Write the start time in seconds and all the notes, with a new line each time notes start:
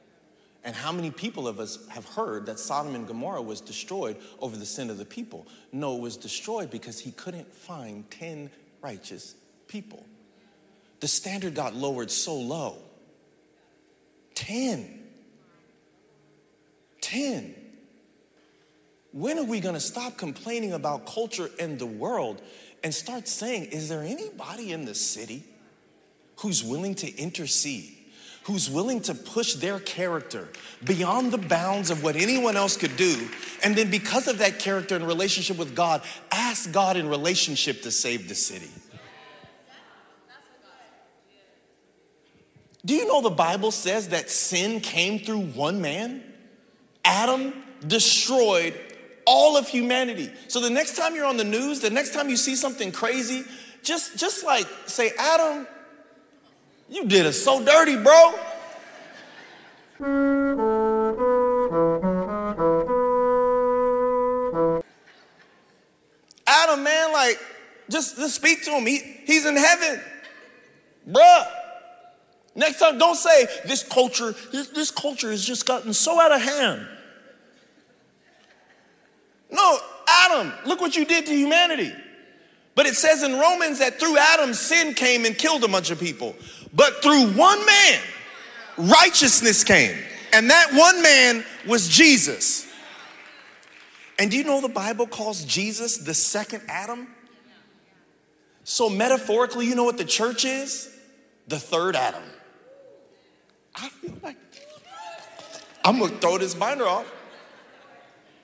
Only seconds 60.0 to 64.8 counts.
60.00 C#4
60.56 A3
61.16 B3
61.69 E3
62.01 F#3
62.26 G#3
62.56 E3
62.85 B3
64.51 E3